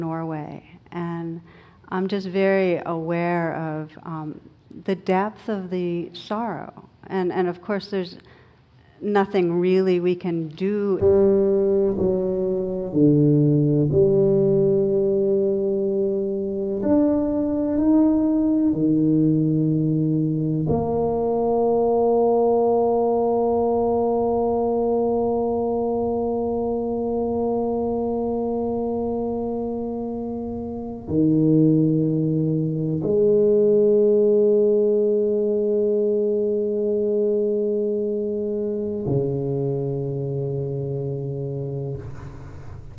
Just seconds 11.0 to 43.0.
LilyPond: \new Staff \with { instrumentName = "tuba" } { \time 4/4 \tempo 4 = 62 g4 fis4 d4 g4~ | g2 d'4 dis'4 | dis2 ais2~ | ais1~ |
ais1~ | ais8. dis2 gis4~ gis16~ | gis1~ | gis4 cis2. | }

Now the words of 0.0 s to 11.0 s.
Norway. And I'm just very aware of um, the depth of the sorrow. And, and of course, there's nothing really we can do